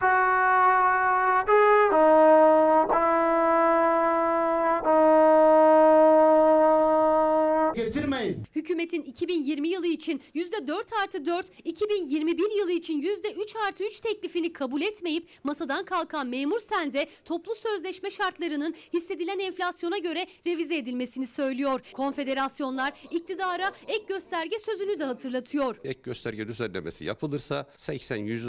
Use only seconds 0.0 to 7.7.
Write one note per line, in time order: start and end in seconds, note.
0.01 1.46 F#4
1.47 1.91 G#4
1.91 2.87 D#4
2.93 4.83 E4
4.83 7.74 D#4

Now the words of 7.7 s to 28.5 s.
getirmeyin. Hükümetin 2020 yılı için %4 artı 4, 2021 yılı için %3 artı 3 teklifini kabul etmeyip masadan kalkan memur sende toplu sözleşme şartlarının hissedilen enflasyona göre revize edilmesini söylüyor. Konfederasyonlar iktidara ek gösterge sözünü de hatırlatıyor. Ek gösterge düzenlemesi yapılırsa 80-100